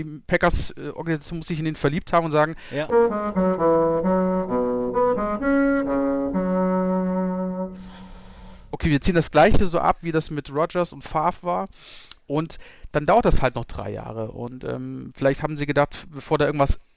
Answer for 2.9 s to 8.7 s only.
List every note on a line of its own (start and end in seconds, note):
2.90 3.09 A#3
3.09 3.32 G#3
3.34 3.57 F#3
3.57 4.02 E3
4.02 4.46 F#3
4.46 4.92 B2
4.92 5.15 B3
5.15 5.38 G#3
5.39 5.85 C#4
5.85 6.31 C#3
6.33 7.70 F#3